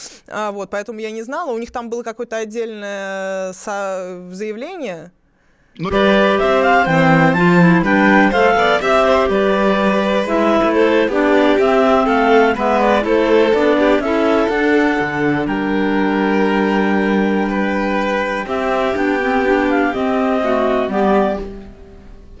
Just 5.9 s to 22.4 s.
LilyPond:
<<
  \new Staff \with { instrumentName = "clarinet" } { \time 4/4 \tempo 4 = 124 d''4 e''8 f''8 g''4 a''4 | g''4 f''4 e''4 d''4~ | d''4 e''4 c''8. d''4 e''16~ | e''8. f''4 e''8 d''8 c''4 d''16~ |
d''8. e''4 fis''2 g''16~ | g''1~ | g''2 e''4 g''4~ | g''8 f''8 dis''2 d''4 | }
  \new Staff \with { instrumentName = "violin" } { \time 4/4 b'4 c''2. | b'4 c''8 d''8 e''8 c''8 b'4~ | b'2 a'8. g'4~ g'16~ | g'8. a'4 b'4 a'4~ a'16~ |
a'16 g'8 a'2. ais'16~ | ais'1 | b'2 g'2~ | g'2 fis'4 g'4 | }
  \new Staff \with { instrumentName = "clarinet" } { \time 4/4 g'2 c'4 f'8 e'8 | d'4 a'4 g'2~ | g'4 e'4.~ e'16 d'4 c'16~ | c'4.~ c'16 b4 e'4 d'16~ |
d'8. e'4 d'2~ d'16~ | d'1~ | d'2 c'4 d'8 c'8 | d'4 c'4 a4 b4 | }
  \new Staff \with { instrumentName = "cello" } { \time 4/4 g4 c'4 e4 f4 | g4 a8 b8 c'4 g4~ | g4 gis8. a4 b4 c'16~ | c'8. a4 gis4 a4 b16~ |
b8. cis'4 d'4 d4 g16~ | g1~ | g2 c'4 b4~ | b4 c'2 g4 | }
>>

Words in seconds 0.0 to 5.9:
А, вот, поэтому я не знала. У них там было какое-то отдельное заявление, но